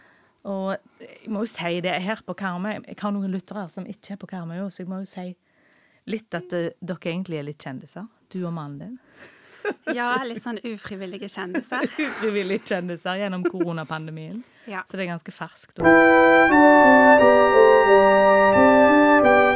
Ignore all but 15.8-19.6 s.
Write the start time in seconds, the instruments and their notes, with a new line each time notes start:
15.80 tuba E4, trombone E4, horn B4, trumpet G5
16.49 tuba D4, trombone F#4, horn D5, trumpet A5
16.83 tuba C4
17.19 tuba B3, trombone G4, trumpet A#5
17.51 tuba A3, horn C5
17.85 tuba G3, horn D5
18.52 tuba C4, trumpet A5
18.87 tuba D4
19.22 tuba B3, trumpet G5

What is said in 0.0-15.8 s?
Og jeg må jo si det her på Karmøy Jeg har noen lyttere som ikke er på Karmøy, så jeg må jo si litt at eh, dere egentlig er litt kjendiser. Du og mannen din. ja, litt sånn ufrivillige kjendiser. ufrivillige kjendiser gjennom koronapandemien. Ja. Så det er ganske ferskt.